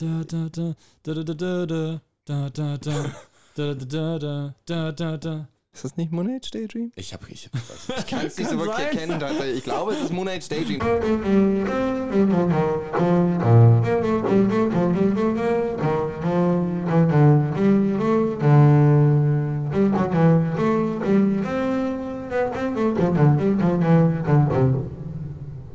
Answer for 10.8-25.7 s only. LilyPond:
\new Staff \with { instrumentName = "double bass" } { \time 4/4 \tempo 4 = 138 ais8 a8 g4 c'4 g8 f8 | dis4 f4 ais,4 ais8 a8 | g8 a8 f8 g8 a8 ais4 dis8~ | dis8 f4. e8 d4 g8~ |
g8 a4 d2~ d8~ | d8 g8 fis8 e4 a4 g8~ | g8 c'2 b8 c'8 a8 | f8 d8 g8 f8 e4 d8 c8 | }